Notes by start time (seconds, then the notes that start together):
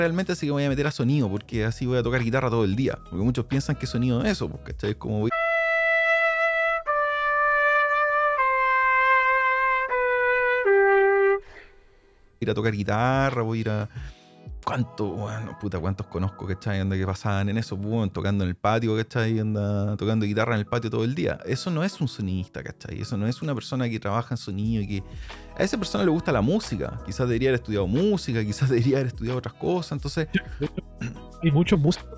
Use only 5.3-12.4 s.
5.30 E5
6.86 D5
8.37 C5
9.89 B4
10.65 G4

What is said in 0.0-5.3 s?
realmente, así que voy a meter a sonido, porque así voy a tocar guitarra todo el día. Porque muchos piensan que sonido es eso, ¿cachai? Es como voy